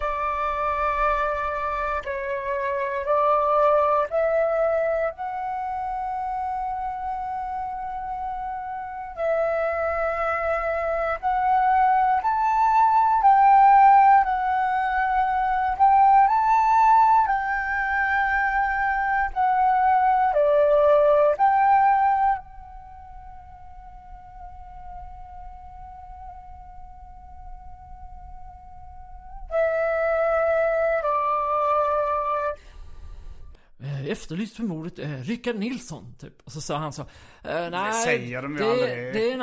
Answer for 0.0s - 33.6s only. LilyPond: \new Staff \with { instrumentName = "flute" } { \time 4/4 \tempo 4 = 59 d''2 cis''4 d''4 | e''4 fis''2.~ | fis''4 e''2 fis''4 | a''4 g''4 fis''4. g''8 |
a''4 g''2 fis''4 | d''4 g''4 fis''2~ | fis''1~ | fis''4 e''4. d''4. | }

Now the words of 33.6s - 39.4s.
eh, Efterlyst för mordet, eh, Rickard Nilsson, typ. Och så sa han så eh, Nej, säger de ju det, aldrig." det är en